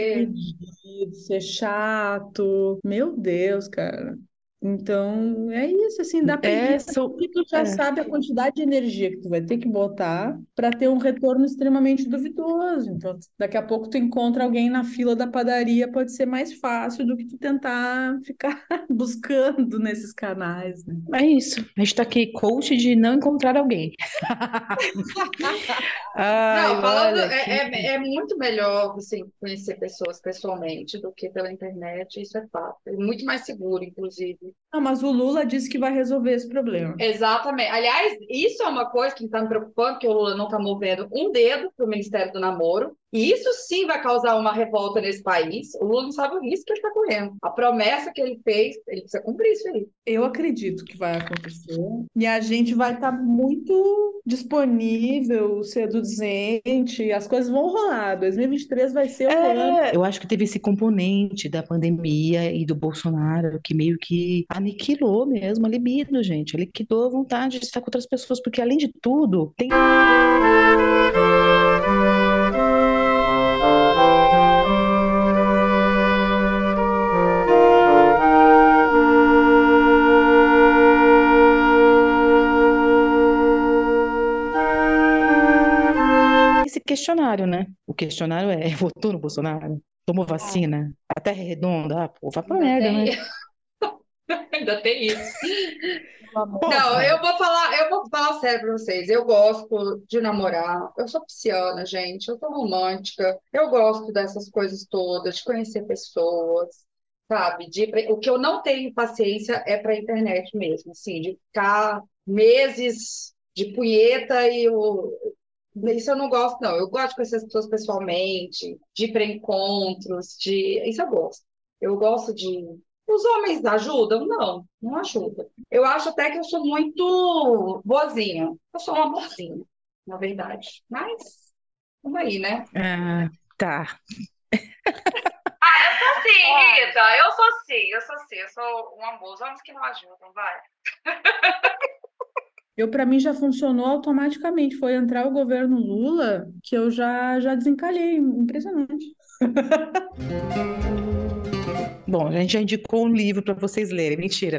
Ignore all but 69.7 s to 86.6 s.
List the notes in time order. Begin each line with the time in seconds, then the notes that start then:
69.70 C4 E4 G4 C5
70.05 B3
70.39 A3 A4
70.77 B4
71.11 F3 A4 C5 D5
71.79 G3 G4 B4
72.51 C4 C5 E5
73.23 C3
73.59 D3 F5
73.93 E3 G5
74.30 F3
74.63 G3 D5
75.35 B4
76.76 A#4
77.11 F3
77.44 D#3 F4 F5
77.84 D3
78.16 D#3 D#4 G5
78.87 A#3 D4 F5
84.51 D#4 G5
85.26 D4
85.94 C4 C5 A5